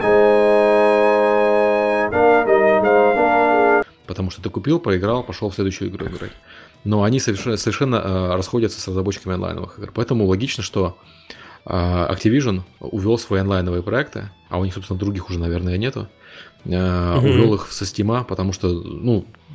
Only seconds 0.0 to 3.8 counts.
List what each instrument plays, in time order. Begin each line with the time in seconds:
0.00 tuba G#3, trombone D#4, horn C5, trumpet G#5
2.11 tuba A#3, trombone D4, horn A#4, trumpet F5
2.45 tuba G3, trombone D#4, trumpet D#5
2.80 tuba G#3, horn C5, trumpet F5
3.14 tuba A#3, trombone D4, horn A#4
3.50 horn G#4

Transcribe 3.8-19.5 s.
потому что ты купил, проиграл, пошел в следующую игру играть но они совершенно, совершенно э, расходятся с разработчиками онлайновых игр. Поэтому логично, что э, Activision увел свои онлайновые проекты, а у них, собственно, других уже, наверное, нету, э, угу. увел их со Steam, потому что, ну,